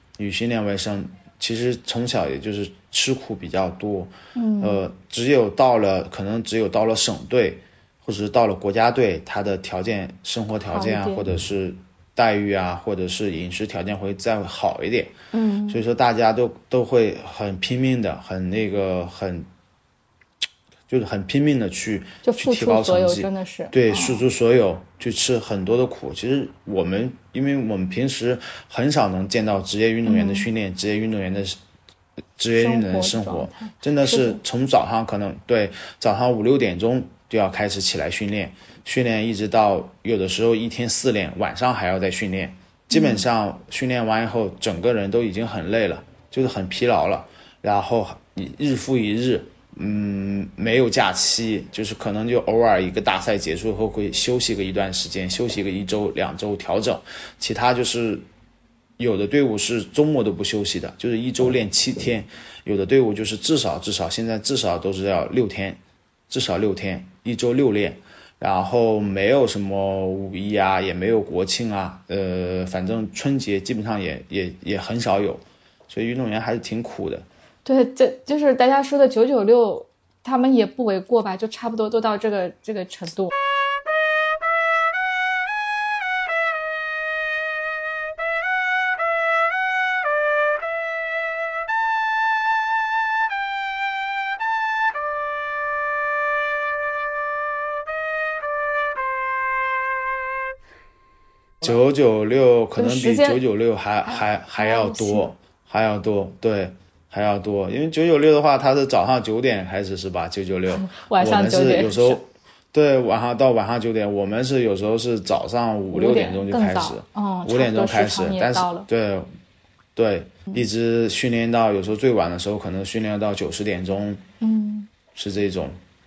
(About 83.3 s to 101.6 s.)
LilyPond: \new Staff \with { instrumentName = "trumpet" } { \time 4/4 \tempo 4 = 111 cis''4 dis''4 e''4 fis''4 | gis''4 fis''8 e''8 dis''2~ | dis''4 e''8 fis''4 e''4 fis''8~ | fis''8 d''4 e''2 a''8~ |
a''2~ a''8 g''4.~ | g''8 a''4 d''2~ d''8~ | d''2. dis''4 | d''4 c''2. | }